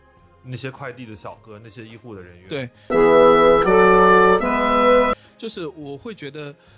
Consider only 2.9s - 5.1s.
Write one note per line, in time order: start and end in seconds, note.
2.90 3.64 E3
2.90 3.62 B3
2.90 3.66 G#4
2.90 3.65 E5
3.62 4.40 F#3
3.62 4.38 F#4
3.62 4.41 A4
3.62 4.40 D5
4.40 5.13 G#3
4.40 5.13 B3
4.40 5.13 B4
4.40 5.13 E5